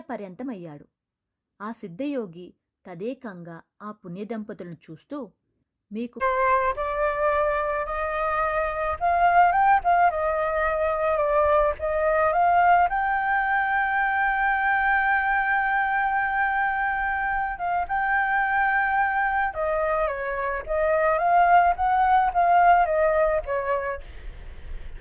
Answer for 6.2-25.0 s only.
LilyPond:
\new Staff \with { instrumentName = "flute" } { \time 4/4 \tempo 4 = 108 c''4 d''2 dis''4~ | dis''4 f''4 g''8 f''8 dis''4~ | dis''4 d''4 dis''4 f''4 | g''1~ |
g''1~ | g''8 f''8 g''2. | dis''4 cis''4 dis''4 f''4 | fis''4 f''4 dis''4 cis''4 | }